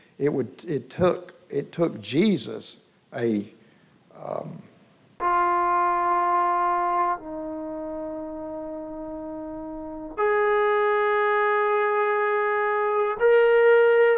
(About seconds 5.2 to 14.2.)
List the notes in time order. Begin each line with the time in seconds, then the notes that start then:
5.20 F4
7.18 D#4
10.17 G#4
13.20 A#4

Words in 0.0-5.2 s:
it, would, it, took, it took Jesus a, um,